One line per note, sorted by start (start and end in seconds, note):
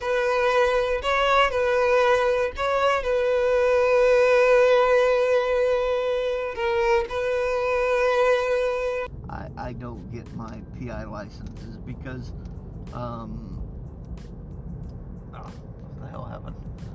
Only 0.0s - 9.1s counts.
0.00 1.01 B4
1.02 1.50 C#5
1.50 2.51 B4
2.56 3.03 C#5
3.03 6.55 B4
6.55 7.05 A#4
7.09 9.07 B4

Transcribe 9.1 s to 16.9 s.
I, I don't get my PI license is because um, oh, what the hell happened?